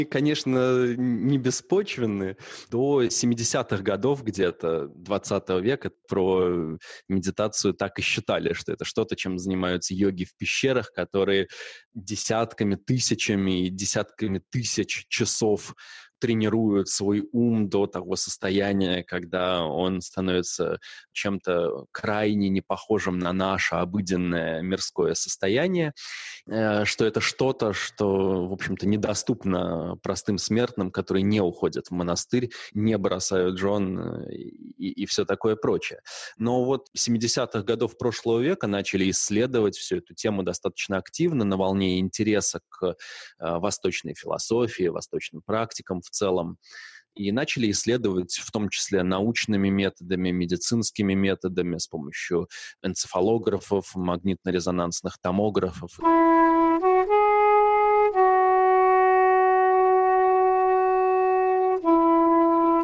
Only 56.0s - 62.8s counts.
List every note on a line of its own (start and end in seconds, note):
56.01 56.79 E4
56.79 57.05 F#4
57.06 58.11 G#4
58.11 61.79 F#4
61.79 62.84 E4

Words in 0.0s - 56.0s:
конечно, не беспочвенны. До 70-х годов где-то 20 века про медитацию так и считали, что это что-то, чем занимаются йоги в пещерах, которые десятками, тысячами и десятками тысяч часов тренируют свой ум до того состояния, когда он становится чем-то крайне не похожим на наше обыденное мирское состояние, э, что это что-то, что, в общем-то, недоступно простым смертным, которые не уходят в монастырь, не бросают Джон э, и, и все такое прочее. Но вот 70-х годов прошлого века начали исследовать всю эту тему достаточно активно на волне интереса э, восточной философии, восточным практикам в целом и начали исследовать в том числе научными методами, медицинскими методами с помощью энцефалографов, магнитно-резонансных томографов